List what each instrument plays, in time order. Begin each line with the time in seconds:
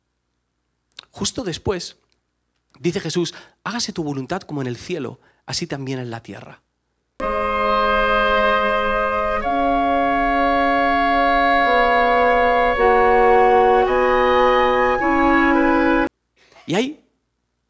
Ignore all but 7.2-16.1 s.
7.20 bassoon G#3, clarinet G#4, oboe C5, flute D#5
9.40 bassoon C#4, oboe C#5, flute F5
11.64 bassoon B3
12.76 bassoon A#3, clarinet F#4, flute F#5
13.85 bassoon B3, oboe D#5, flute G#5
14.99 bassoon C#4, clarinet E4, oboe C#5
15.54 oboe B4